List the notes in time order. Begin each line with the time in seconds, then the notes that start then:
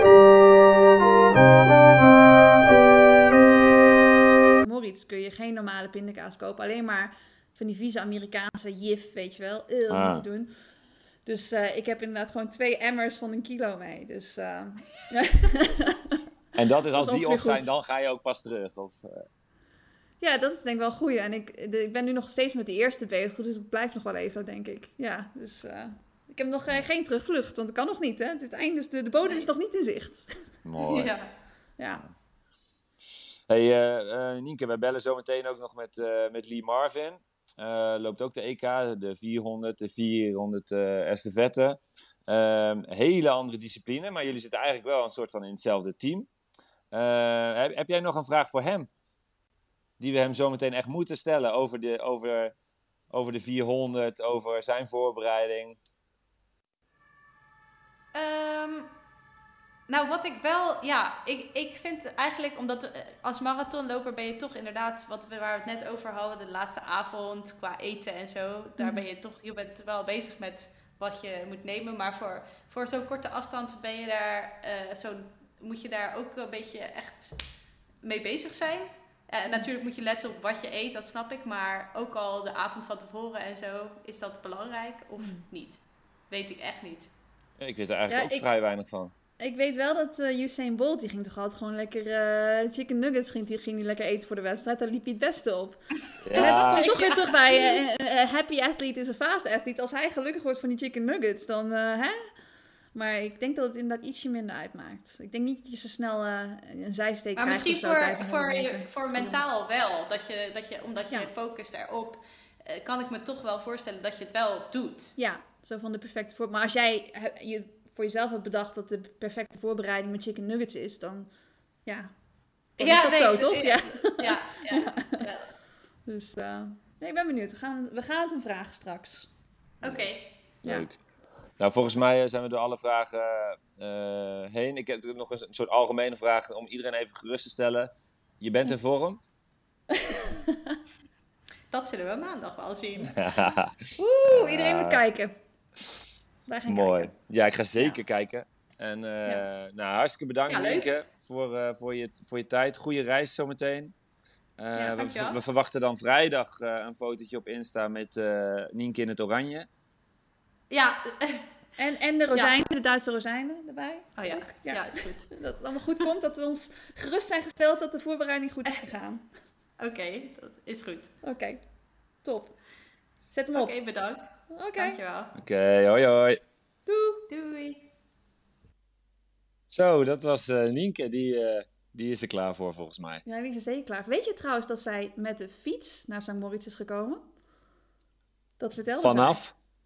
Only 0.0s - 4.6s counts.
0.00 G3 G4 D5 A#5
0.99 F4 A#4
1.33 C3 D#4 C5 G5
1.68 D4 D5
1.96 C4 D#5
2.66 B3 G4 D5
3.30 C4 C5 D#5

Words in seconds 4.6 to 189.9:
Moritz kun je geen normale pindakaas kopen. Alleen maar van die vieze Amerikaanse jif, weet je wel. Eeuw, Ah. niet te doen. Dus eh, ik heb inderdaad gewoon twee emmers van een kilo mee. Dus eh, En dat is als Dat is die op zijn, goed. dan ga je ook pas terug. Of, eh, ja, dat is denk ik wel goed. En ik, de- ik ben nu nog steeds met de eerste bezig, dus ik blijf nog wel even, denk ik. Ja, dus eh, ik heb nog eh, geen terugvlucht, want dat kan nog niet, hè. Het, is het einde, is- de, de bodem is nog niet in zicht. mooi. Ja. Ja. Hey eh, eh, Nienke, wij bellen zo meteen ook nog met, eh, met Lee Marvin. Eh, loopt ook de EK, de 400, de 400 eh estafette. Hele andere discipline, maar jullie zitten eigenlijk wel een soort van in hetzelfde team. Eh, heb, heb jij nog een vraag voor hem? Die we hem zo meteen echt moeten stellen over de, over, over de 400, over zijn voorbereiding. Ehm, nou, wat ik wel, ja, ik, ik vind eigenlijk, omdat eh, als marathonloper ben je toch inderdaad, wat we, waar we het net over hadden, de laatste avond qua eten en zo, daar Mhm. ben je toch, je bent wel bezig met wat je moet nemen, maar voor, voor zo'n korte afstand ben je daar, eh, zo, moet je daar ook een beetje echt mee bezig zijn. Eh, natuurlijk moet je letten op wat je eet, dat snap ik, maar ook al de avond van tevoren en zo, is dat belangrijk of Mhm. niet? Weet ik echt niet. Ik weet er eigenlijk Ja, ook ik- vrij weinig van. Ik weet wel dat eh Usain Bolt, die ging toch altijd gewoon lekker eh, chicken nuggets ging, die, ging die lekker eten voor de wedstrijd. Daar liep hij het beste op. En dat komt toch weer terug bij eh, happy athlete is a fast athlete. Als hij gelukkig wordt van die chicken nuggets, dan, eh, hè? Maar ik denk dat het inderdaad ietsje minder uitmaakt. Ik denk niet dat je zo snel uh, een zijsteek maar krijgt. misschien of zo voor, een voor, je, voor mentaal wel. Dat je, dat je, omdat je Ja. focust erop, eh, kan ik me toch wel voorstellen dat je het wel doet. Ja, zo van de perfecte voor. Maar als jij je voor jezelf hebt bedacht dat de perfecte voorbereiding met chicken nuggets is, dan ja. Dan is dat nee, zo, toch? eh, Ja. Ja, ja, ja. Dus eh, nee, ik ben benieuwd. We gaan, we gaan het hem vragen straks. Oké. Ja. Leuk. Nou, volgens mij eh, zijn we door alle vragen eh, heen. Ik heb nog een soort algemene vraag om iedereen even gerust te stellen. Je bent in vorm? Dat zullen we maandag wel zien. Oeh, iedereen moet kijken. Wij gaan Mooi. kijken. Ja, ik ga zeker kijken. En eh, Ja. nou, hartstikke bedankt, Ja, voor, eh, voor, je, voor je tijd. Goede reis zometeen. Ja, we, dankjewel. we verwachten dan vrijdag eh, een fotootje op Insta met eh Nienke in het oranje. Ja. En, en de rozijnen, de Duitse rozijnen erbij. Oh ja. Ja. Ja, is goed. Dat het allemaal goed komt. Dat we ons gerust zijn gesteld dat de voorbereiding goed is gegaan. Oké, dat is goed. Oké, top. Zet hem Oké, op. bedankt. Oké, Dankjewel. Oké, hoi hoi. doei. Doei. Zo, dat was eh, Nienke. Die, eh, die is er klaar voor volgens mij. Ja, die is er zeker klaar. Weet je trouwens dat zij met de fiets naar St. Moritz is gekomen? Dat vertelde zij. Vanaf?